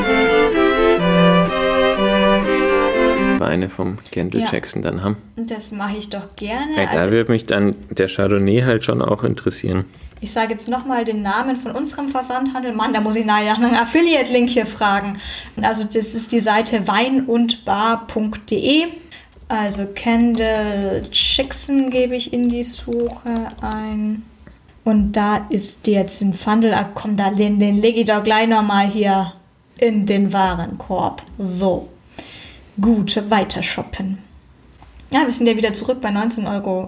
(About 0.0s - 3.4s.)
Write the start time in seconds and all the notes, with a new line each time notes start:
0.00 A3 C4 F5
0.07 A4
0.27 B3 D4
0.50 C4 E4 G4 E5
0.75 F4 A4
0.97 F3 G4 B4 D5
1.48 C4 C5 D#5
1.96 G3 B4 D5
2.42 C4 D#4 G4 C5
2.68 A#3 D4
2.91 A3 C4 F4
3.16 G3 G4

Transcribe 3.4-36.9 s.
Weine vom Kendall Ja. Jackson dann haben. Das mache ich doch gerne. Ja, da Also, würde mich dann der Chardonnay halt schon auch interessieren. Ich sage jetzt nochmal den Namen von unserem Versandhandel. Mann, da muss ich nachher nach einem Affiliate-Link hier fragen. Also das ist die Seite weinundbar.de. Also Kendall Jackson gebe ich in die Suche ein. Und da ist der jetzt ein Fandel. Ah, komm, da, den, den lege ich doch gleich nochmal hier in den Warenkorb. So. Gut, weiter shoppen. Ja, wir sind ja wieder zurück bei 19 Euro,